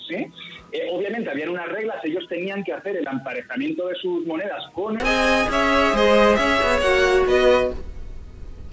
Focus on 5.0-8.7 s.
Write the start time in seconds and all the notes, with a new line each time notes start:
5.00 C4 G#4 D#5 G#5
5.49 C#4 C#5 E5
5.92 G#3 C5 D#5
6.35 C#4 C#5 E5
6.62 B3
6.81 A#3 F#4 F#5
7.26 B3 B4 D#5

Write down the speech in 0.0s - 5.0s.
¿sí? Eh, obviamente habían unas reglas, ellos tenían que hacer el emparejamiento de sus monedas con